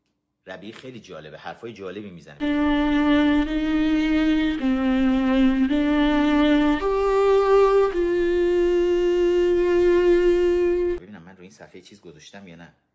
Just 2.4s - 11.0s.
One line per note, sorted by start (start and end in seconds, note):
2.40 3.46 D4
3.46 4.57 D#4
4.59 5.69 C4
5.69 6.80 D4
6.80 7.91 G4
7.93 10.98 F4